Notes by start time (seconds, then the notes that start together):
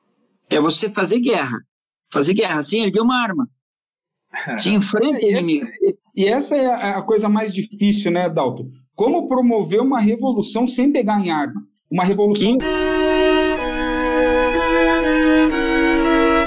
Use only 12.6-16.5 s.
12.60 D#4 F#4 D#5 A#5
13.56 B3 D#4 B4 G#5
14.52 E4
15.01 D#4
15.49 C#4 E4 A#4 F#5
16.03 E5